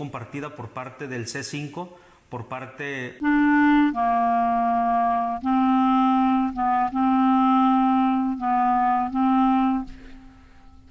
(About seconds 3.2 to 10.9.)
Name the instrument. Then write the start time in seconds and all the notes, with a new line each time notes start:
clarinet
3.20 D4
3.92 A#3
5.41 C4
6.53 B3
6.91 C4
8.37 B3
9.10 C4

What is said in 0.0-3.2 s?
compartida por parte del C5 por parte